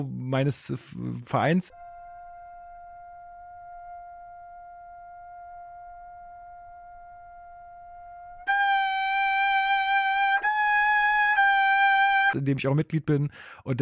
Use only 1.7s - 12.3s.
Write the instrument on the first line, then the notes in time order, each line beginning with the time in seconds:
trumpet
1.70 F5
8.47 G5
10.41 G#5
11.36 G5